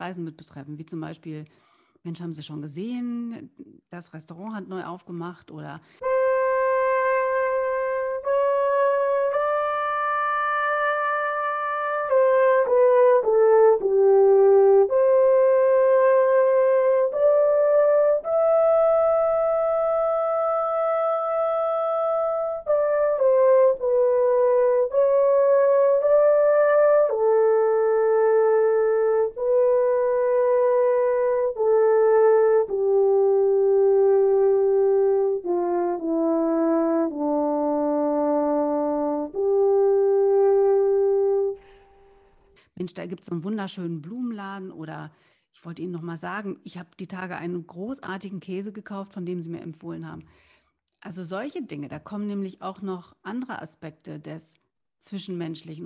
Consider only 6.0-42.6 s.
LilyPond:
\new Staff \with { instrumentName = "horn" } { \time 4/4 \tempo 4 = 54 c''2 cis''4 d''4~ | d''4. c''8 b'8 a'8 g'4 | c''2 d''4 e''4~ | e''2. d''8 c''8 |
b'4 cis''4 d''4 a'4~ | a'4 b'2 a'4 | g'2~ g'8 f'8 e'4 | d'2 g'2 | }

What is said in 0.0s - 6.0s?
Reisen mit betreffen, wie zum Beispiel, Mensch, haben Sie schon gesehen, das Restaurant hat neu aufgemacht oder